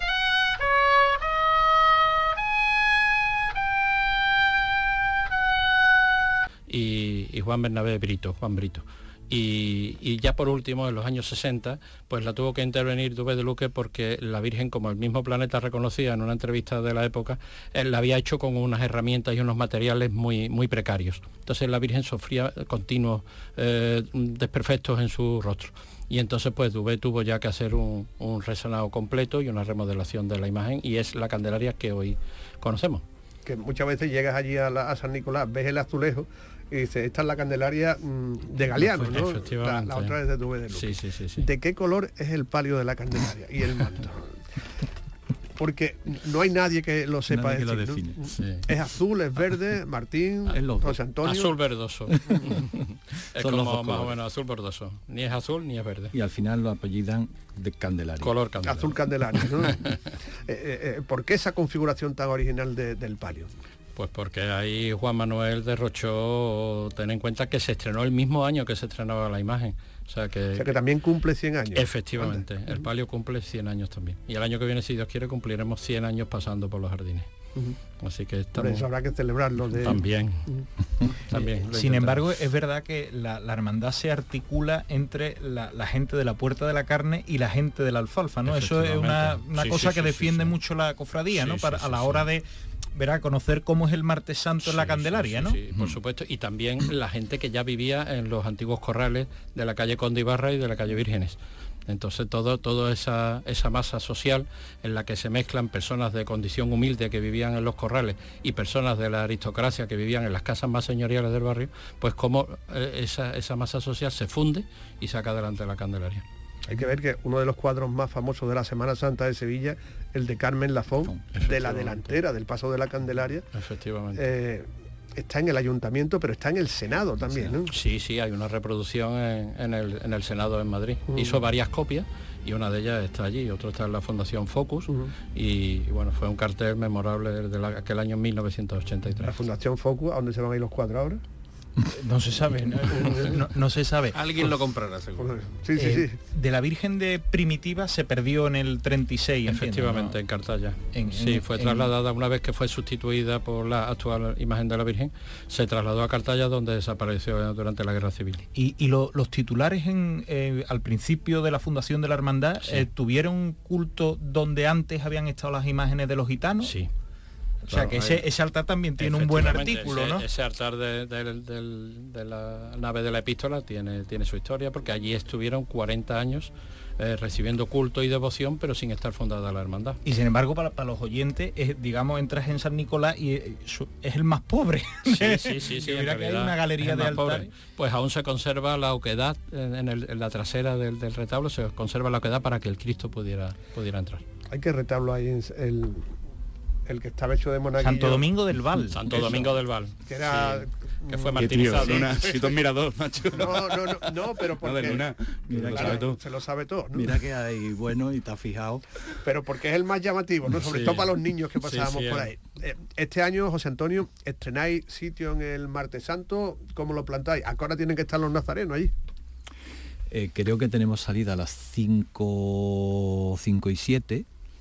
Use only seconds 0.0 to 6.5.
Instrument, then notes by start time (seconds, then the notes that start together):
oboe
0.00 F#5
0.59 C#5
1.21 D#5
2.36 G#5
3.55 G5
5.30 F#5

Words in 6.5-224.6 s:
y, y Juan Bernabé Brito, Juan Brito. Y, ya por último, en los años 60, pues la tuvo que intervenir Duve de Luque porque la Virgen, como el mismo planeta reconocía en una entrevista de la época, él la había hecho con unas herramientas y unos materiales muy, muy precarios. Entonces la Virgen sufría continuos eh, desperfectos en su rostro. Y entonces pues Dubé tuvo ya que hacer un, un resonado completo y una remodelación de la imagen y es la Candelaria que hoy conocemos. Que muchas veces llegas allí a, a San Nicolás, ves el azulejo y dices, esta es la Candelaria mm, de Galeano, ¿no? La, otra es de Duve de Luque. Sí, sí, sí, sí. ¿De qué color es el palio de la Candelaria y el manto? Porque no hay nadie que lo sepa Nadie que lo decir, ¿no? define, sí. Es azul, es verde, Martín, José Antonio. Azul verdoso. es Son los como dos más o menos azul verdoso. Ni es azul ni es verde. Y al final lo apellidan de Candelaria. Color Candelaria. Azul Candelaria, ¿no? Eh, eh, eh, ¿Por qué esa configuración tan original de- del palio? Pues porque ahí Juan Manuel derrochó, ten en cuenta que se estrenó el mismo año que se estrenaba la imagen. O sea que, O sea que también cumple 100 años. efectivamente, el palio cumple 100 años también. Y el año que viene, si Dios quiere, cumpliremos 100 años pasando por los jardines. Así que Por estamos... eso habrá que celebrarlo de También. También. Sin embargo, es verdad que la, la hermandad se articula entre la, la gente de la Puerta de la Carne y la gente de la alfalfa, ¿no? Eso es una, Efectivamente. una Sí, cosa sí, que sí, defiende sí, sí. mucho la cofradía, Sí, ¿no? Para, sí, a la sí. hora de verá conocer cómo es el martes santo en la Candelaria, sí, ¿no? sí, por supuesto. Y también la gente que ya vivía en los antiguos corrales de la calle Conde Ibarra y de la calle Vírgenes. Entonces todo, toda esa, esa masa social en la que se mezclan personas de condición humilde que vivían en los corrales y personas de la aristocracia que vivían en las casas más señoriales del barrio, pues como eh, esa, esa masa social se funde y saca adelante la Candelaria. Hay que ver que uno de los cuadros más famosos de la Semana Santa de Sevilla, el de Carmen Lafón, de la delantera del Paso de la Candelaria, Efectivamente. eh, está en el ayuntamiento, pero está en el Senado también, ¿no? Sí, sí, hay una reproducción en, en el, en el Senado en Madrid. Hizo varias copias y una de ellas está allí, otra está en la Fundación Focus y, y, bueno, fue un cartel memorable de la- aquel año 1983. La Fundación Focus, ¿a dónde se van a ir los cuadros ahora? No se sabe, no, no- no se sabe. Alguien lo comprará, seguro. Sí, sí, Eh, sí. De la Virgen de Primitiva se perdió en el 36, entiendo, Efectivamente, ¿no? en Cartaya. En- sí, en- fue en- trasladada una vez que fue sustituida por la actual imagen de la Virgen, se trasladó a Cartaya donde desapareció durante la Guerra Civil. Y, y lo- los titulares en, eh, al principio de la fundación de la hermandad eh, tuvieron un culto donde antes habían estado las imágenes de los gitanos. Sí. O sea Claro, que ese, ese altar también tiene un buen artículo, ese, ¿no? Ese altar de, la nave de la epístola tiene, tiene su historia porque allí estuvieron 40 años eh, recibiendo culto y devoción pero sin estar fundada la hermandad. Y sin embargo, para, para los oyentes, es, digamos, entras en San Nicolás y eh, es el más pobre. Sí, sí, sí, sí, mira que hay realidad una galería de pobre. Pues aún se conserva la oquedad en, en el- en la trasera del, del retablo, se conserva la oquedad para que el Cristo pudiera, pudiera entrar. Hay que retablo ahí en el, el que estaba hecho de monaguillo. Santo Domingo del Val. Santo Eso. Domingo del Val. Que era... Sí, que fue martirizado. si tú mirador, macho. No, no, no, no, pero porque... de Luna. Mira que Claro, sabe todo. Se lo sabe todo, ¿no? Mira que hay bueno y está fijado. pero porque es el más llamativo, ¿no? Sobre Sí. todo para los niños que pasábamos sí, por ahí. Eh, Este año, José Antonio, estrenáis sitio en el Martes Santo, ¿cómo lo plantáis? Ahora tienen que estar los nazarenos allí. Eh, creo que tenemos salida a las 5, 5 y 7